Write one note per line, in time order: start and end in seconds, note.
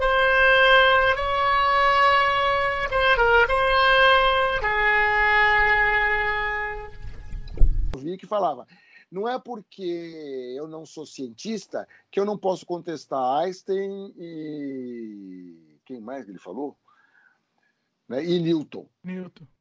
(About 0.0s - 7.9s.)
0.00 1.15 C5
1.15 2.88 C#5
2.91 3.17 C5
3.17 3.46 A#4
3.48 4.62 C5
4.62 6.93 G#4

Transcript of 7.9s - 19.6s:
vi que falava. Não é porque eu não sou cientista que eu não posso contestar Einstein e. Quem mais que ele falou? Né? E Newton. Newton.